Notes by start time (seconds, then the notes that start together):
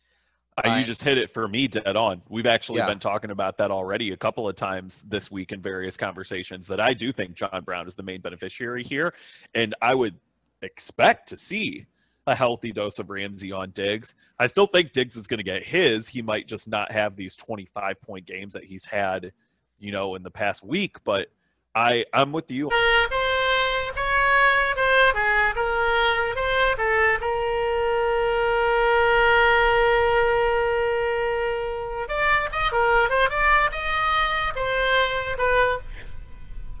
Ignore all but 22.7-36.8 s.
22.70 A#4
23.11 C5
23.95 C#5
24.76 C5
25.13 G#4
25.55 A#4
26.35 C5
26.77 A4
27.20 A#4
32.08 D5
32.52 D#5
32.72 A#4
33.09 C5
33.29 D5
33.71 D#5
34.55 C5
35.37 B4